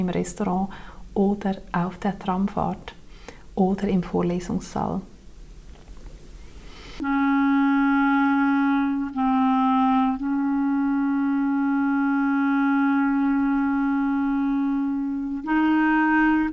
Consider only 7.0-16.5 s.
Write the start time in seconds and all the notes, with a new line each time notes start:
7.00 C#4
9.13 C4
10.17 C#4
15.44 D#4